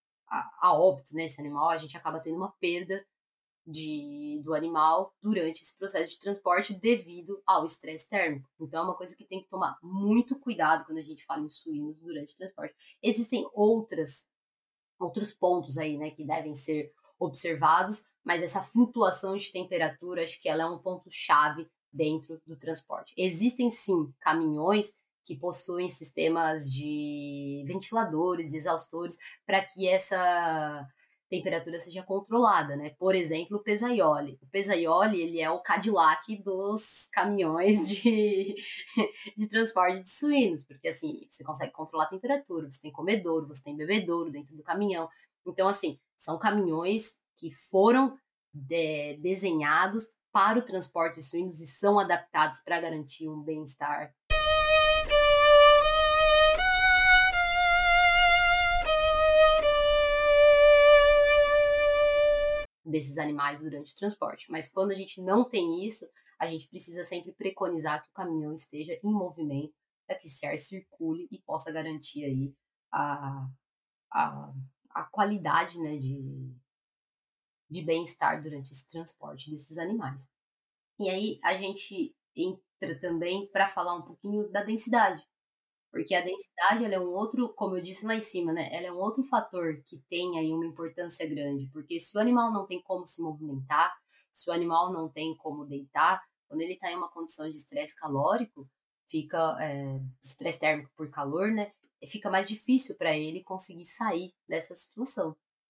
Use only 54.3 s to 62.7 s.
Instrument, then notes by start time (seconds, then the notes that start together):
violin
54.30 D#5
55.09 D5
55.81 D#5
56.58 F#5
57.32 F5
58.85 D#5
59.62 D5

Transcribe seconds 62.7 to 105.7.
desses animais durante o transporte. Mas quando a gente não tem isso, a gente precisa sempre preconizar que o caminhão esteja em movimento para que esse ar circule e possa garantir aí a, a, a qualidade né, de, de bem-estar durante esse transporte desses animais. E aí a gente entra também para falar um pouquinho da densidade. Porque a densidade ela é um outro, como eu disse lá em cima, né? Ela é um outro fator que tem aí uma importância grande. Porque se o animal não tem como se movimentar, se o animal não tem como deitar, quando ele está em uma condição de estresse calórico, fica é, estresse térmico por calor, né? Fica mais difícil para ele conseguir sair dessa situação.